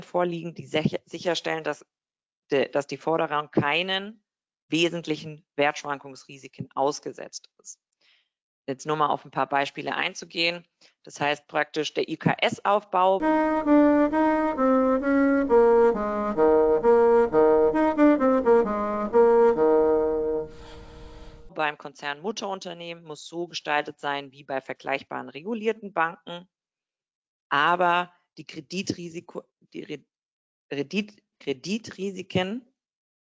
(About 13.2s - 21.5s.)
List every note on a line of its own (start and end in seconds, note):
13.20 13.65 D#4
13.65 14.10 D4
14.11 14.56 D#4
14.56 15.00 C4
15.00 15.45 C#4
15.48 15.93 A#3
15.93 16.35 G#3
16.35 16.80 D#3
16.81 17.27 A#3
17.31 17.72 D#3
17.72 17.95 D#4
17.96 18.18 D4
18.18 18.41 C4
18.44 18.63 A#3
18.63 19.09 G#3
19.12 19.55 A#3
19.55 20.45 D#3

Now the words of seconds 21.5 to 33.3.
beim Konzern Mutterunternehmen muss so gestaltet sein wie bei vergleichbaren regulierten Banken. Aber die, Kreditrisiko, die Kredit, Kreditrisiken